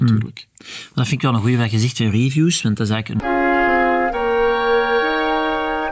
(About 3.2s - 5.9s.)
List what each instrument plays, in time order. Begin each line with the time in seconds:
3.20 bassoon C#4, clarinet F4, oboe G#4, flute F5
3.65 bassoon C4
4.09 bassoon A#3, clarinet A#4, oboe C#5, flute G5
5.01 bassoon D#4